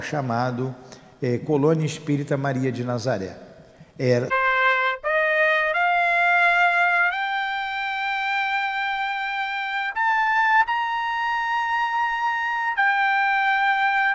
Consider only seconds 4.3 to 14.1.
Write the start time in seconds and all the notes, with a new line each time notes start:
4.30 C5
5.03 D#5
5.73 F5
7.11 G5
9.94 A5
10.67 A#5
12.76 G5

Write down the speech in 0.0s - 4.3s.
chamado é, Colônia Espírita Maria de Nazaré. É,